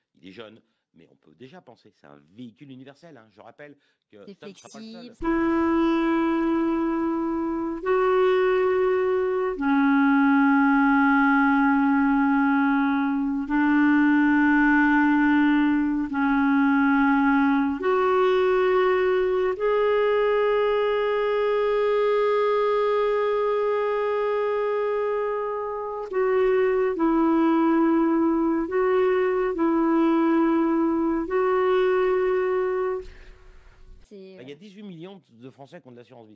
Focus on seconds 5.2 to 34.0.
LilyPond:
\new Staff \with { instrumentName = "clarinet" } { \time 4/4 \tempo 4 = 69 e'2. fis'4~ | fis'4 cis'2.~ | cis'4. d'2~ d'8~ | d'8 cis'2 fis'4.~ |
fis'8 gis'2.~ gis'8~ | gis'1 | fis'4 e'2 fis'4 | e'2 fis'2 | }